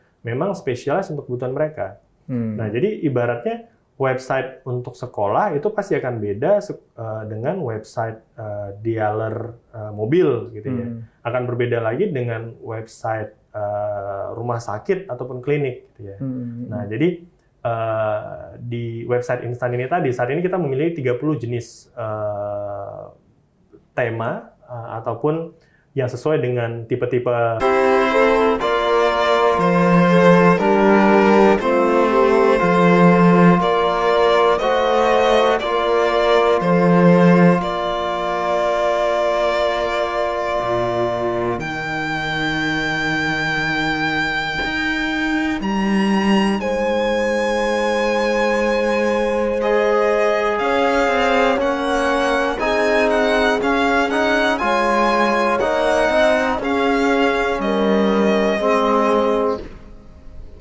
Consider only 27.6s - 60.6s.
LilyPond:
<<
  \new Staff \with { instrumentName = "violin" } { \time 4/4 \tempo 4 = 60 c''4 d''4 c''4 ais'4 | c''2 d''4 dis''4 | d''4 c''4 d''2~ | d''2 g''2~ |
g''2 ais''4 gis''4~ | gis''2 dis''4 f''4 | fis''4 gis''8 fis''8 f''8 fis''8 gis''4 | fis''4 f''4 dis''2 | }
  \new Staff \with { instrumentName = "horn" } { \time 4/4 g'8 a'8 ais'4. a'8 g'4 | f'8 g'8 a'4 ais'4 c''4 | ais'4 a'4 ais'2~ | ais'1~ |
ais'2. c''4~ | c''2. cis''4~ | cis''4 gis'2 cis''4~ | cis''8 dis''8 gis'4 ais'4 gis'4 | }
  \new Staff \with { instrumentName = "trombone" } { \time 4/4 e'4 f'2 d'4 | c'4 f'2 fis'4 | f'1~ | f'2 dis'2~ |
dis'1~ | dis'2 gis'2 | cis'4 dis'4 cis'8 dis'8 f'4 | dis'4 cis'2 c'4 | }
  \new Staff \with { instrumentName = "cello" } { \time 4/4 c'4 ais4 f4 g4 | a4 f4 ais4 a4 | ais4 f4 ais2~ | ais4 ais,4 dis2~ |
dis4 dis'4 g4 gis4~ | gis2. cis'8 c'8 | ais4 c'4 cis'4 gis4 | ais8 c'8 cis'4 g4 gis4 | }
>>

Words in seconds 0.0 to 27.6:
memang spesialis untuk kebutuhan mereka. Hmm. Nah, jadi ibaratnya website untuk sekolah itu pasti akan beda uh, dengan website uh, dealer uh, mobil gitu ya. Hmm. Akan berbeda lagi dengan website uh, rumah sakit ataupun klinik gitu ya. Hmm. Nah, jadi uh, di website instan ini tadi saat ini kita memilih 30 jenis uh, tema uh, ataupun yang sesuai dengan tipe-tipe